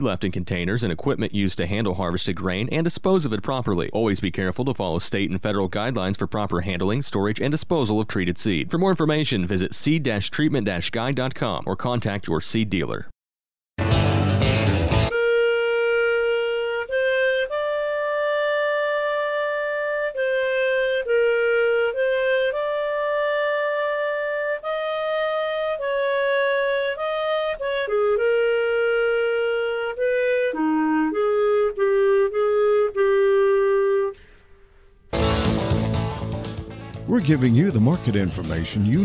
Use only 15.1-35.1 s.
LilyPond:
\new Staff \with { instrumentName = "clarinet" } { \time 4/4 \tempo 4 = 101 ais'2. c''4 | d''1~ | d''8 c''4. ais'4. c''8~ | c''8 d''2.~ d''8 |
dis''2 cis''2 | dis''4 cis''8 gis'8 ais'2~ | ais'4 b'4 dis'4 gis'4 | g'4 gis'4 g'2 | }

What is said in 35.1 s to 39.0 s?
We're giving you the market information you